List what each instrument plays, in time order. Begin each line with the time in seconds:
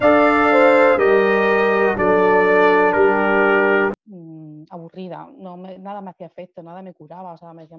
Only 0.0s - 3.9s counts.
0.00 tuba D4, trombone A4, horn D5, trumpet F5
0.51 horn C5
0.97 tuba G3, trombone G4, horn A#4, trumpet D#5
1.95 tuba F#3, trombone D4, horn A4, trumpet D5
2.92 tuba G3, horn G4, trumpet A#4